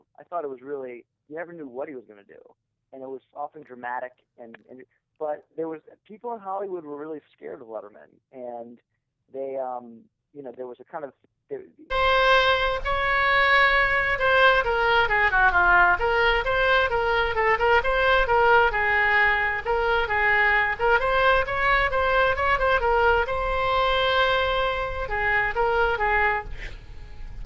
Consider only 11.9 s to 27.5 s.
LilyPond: \new Staff \with { instrumentName = "oboe" } { \time 4/4 \tempo 4 = 132 c''2 cis''2~ | cis''4 c''4 ais'4 gis'8 fis'8 | f'4 ais'4 c''4 ais'4 | a'8 ais'8 c''4 ais'4 gis'4~ |
gis'4 ais'4 gis'4. ais'8 | c''4 cis''4 c''4 cis''8 c''8 | ais'4 c''2.~ | c''4 gis'4 ais'4 gis'4 | }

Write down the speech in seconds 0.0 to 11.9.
I thought it was really you never knew what he was going to do, and it was often dramatic. And, and but there was people in Hollywood were really scared of Letterman, and they, um, you know, there was a kind of there,